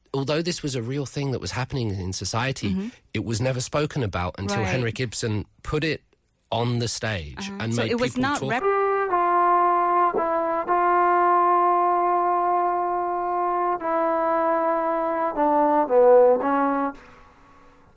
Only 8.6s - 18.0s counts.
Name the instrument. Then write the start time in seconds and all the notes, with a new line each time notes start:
trombone
8.60 G4
9.10 F4
10.17 E4
10.67 F4
13.80 E4
15.35 D4
15.87 B3
16.41 C#4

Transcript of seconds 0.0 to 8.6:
although this was a real thing that was happening in society, mm-hmm. it was never spoken about until Right. Henrik Ibsen put it on the stage and so it was not talk about it.